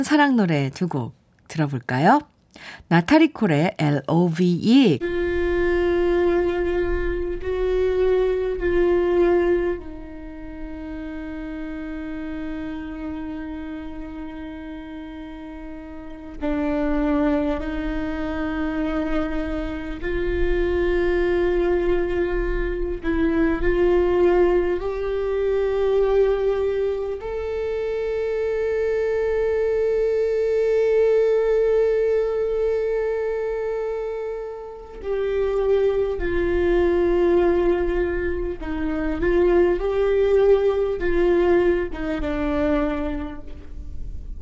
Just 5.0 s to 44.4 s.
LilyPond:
\new Staff \with { instrumentName = "viola" } { \time 4/4 \tempo 4 = 50 f'2 fis'4 f'4 | dis'1~ | dis'4. d'4 dis'4.~ | dis'8 f'2~ f'8 e'8 f'8~ |
f'8 g'2 a'4.~ | a'1~ | a'4 g'4 f'2 | dis'8 f'8 g'4 f'8. dis'16 d'4 | }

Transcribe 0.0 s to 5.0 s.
사랑 노래 두곡 들어볼까요? 나타리 콜의 L-O-V-E,